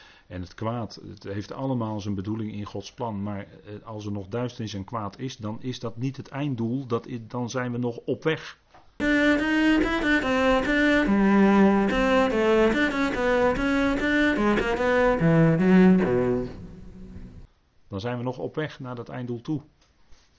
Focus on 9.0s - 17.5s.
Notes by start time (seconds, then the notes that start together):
9.00 D4
9.39 D#4
9.84 E4
10.02 D4
10.22 C4
10.65 D4
11.06 G3
11.90 C4
12.30 A3
12.73 D4
12.91 C#4
13.14 B3
13.56 C#4
14.00 D4
14.36 G#3
14.59 A#3
14.77 B3
15.20 E3
15.58 F#3
16.04 B2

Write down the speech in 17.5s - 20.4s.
Dan zijn we nog op weg naar dat einddoel toe.